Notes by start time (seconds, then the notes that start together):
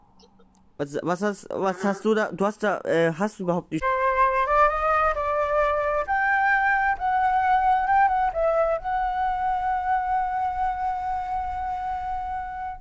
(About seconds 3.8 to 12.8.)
3.81 C5
4.46 D5
4.68 D#5
5.15 D5
6.07 G5
6.98 F#5
7.87 G5
8.08 F#5
8.33 E5
8.78 F#5